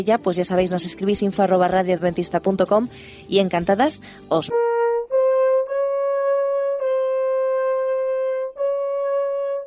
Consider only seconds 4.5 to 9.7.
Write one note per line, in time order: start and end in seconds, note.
4.50 5.08 A#4
5.10 5.67 C5
5.67 6.79 C#5
6.79 8.52 C5
8.56 9.67 C#5